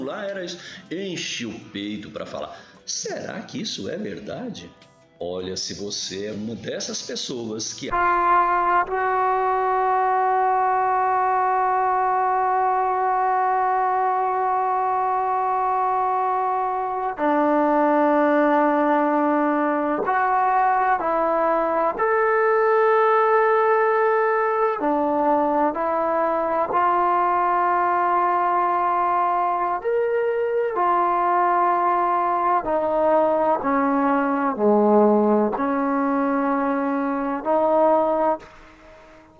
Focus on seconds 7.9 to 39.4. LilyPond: \new Staff \with { instrumentName = "trombone" } { \time 4/4 \tempo 4 = 63 f'4 fis'2.~ | fis'1~ | fis'4.~ fis'16 d'2~ d'16~ | d'8. fis'4 e'4 a'4~ a'16~ |
a'4.~ a'16 d'4 e'4 f'16~ | f'2. ais'4 | f'2 dis'4 cis'4 | gis4 cis'2 dis'4 | }